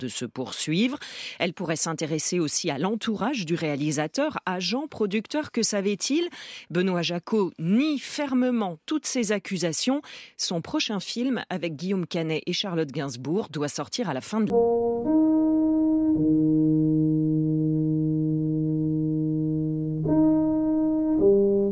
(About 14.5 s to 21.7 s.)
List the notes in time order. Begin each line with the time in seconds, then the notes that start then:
14.50 A#3
15.04 D#4
16.15 D#3
20.07 D#4
21.19 G3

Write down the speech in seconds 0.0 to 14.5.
de se poursuivre. Elle pourrait s'intéresser aussi à l'entourage du réalisateur, agent, producteur, que savait-il? Benoît Jacot nie fermement toutes ces accusations. Son prochain film avec Guillaume Canet et Charlotte Gainsbourg doit sortir à la fin de